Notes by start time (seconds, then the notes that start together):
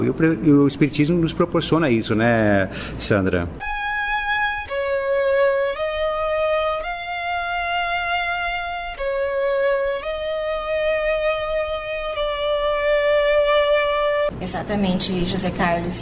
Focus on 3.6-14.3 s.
3.60 G#5
4.68 C#5
5.75 D#5
6.82 F5
8.97 C#5
10.02 D#5
12.15 D5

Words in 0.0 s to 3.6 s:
E o, e o Espiritismo nos proporciona isso, né, Sandra?